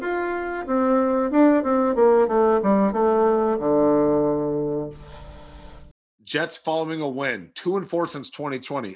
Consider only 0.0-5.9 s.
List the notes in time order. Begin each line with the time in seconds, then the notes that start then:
0.00 F4
0.66 C4
1.30 D4
1.63 C4
1.95 A#3
2.27 A3
2.62 G3
2.92 A3
3.59 D3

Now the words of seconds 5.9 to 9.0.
Jets following a win, two and four since 2020.